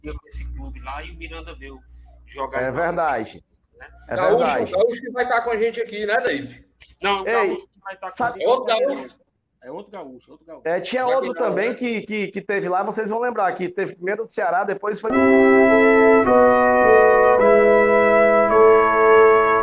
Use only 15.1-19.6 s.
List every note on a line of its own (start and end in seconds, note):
15.10 16.23 C4
15.10 16.24 E4
15.10 15.68 G4
15.10 16.25 E5
15.68 16.25 A4
16.24 16.82 B3
16.24 17.38 F#4
16.24 18.52 B4
16.24 17.39 D#5
16.83 17.38 A3
17.38 18.49 G#3
17.38 19.63 E4
17.38 18.50 E5
18.49 19.62 A3
18.49 19.63 A4
18.49 19.63 C#5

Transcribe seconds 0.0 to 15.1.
com esse clube lá e o Miranda veio jogar. É verdade. É Gaúcho, verdade. Gaúcho que vai estar com a gente aqui, né, David? Não, o Ei, Gaúcho que vai estar com a gente Outro Gaúcho? É outro Gaúcho, outro Gaúcho. É, tinha outro também né? que, que, que teve lá, vocês vão lembrar, que teve primeiro no Ceará, depois foi